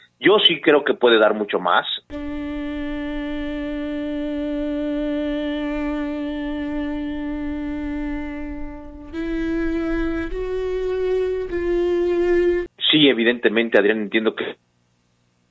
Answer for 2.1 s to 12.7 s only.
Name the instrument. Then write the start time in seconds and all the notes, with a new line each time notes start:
viola
2.10 D4
9.13 E4
10.31 F#4
11.50 F4